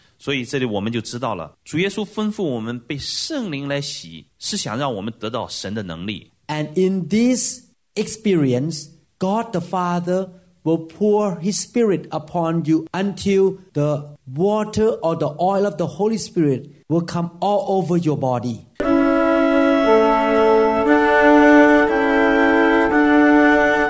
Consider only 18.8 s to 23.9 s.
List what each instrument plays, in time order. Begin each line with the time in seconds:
18.80 bassoon C#4, cello C#4, saxophone E4, clarinet E5
19.84 bassoon A3, saxophone A4
20.83 bassoon D4, cello D4, clarinet F#5
21.87 bassoon C#4, cello E4, clarinet G5
22.89 bassoon D4, cello D4, clarinet F#5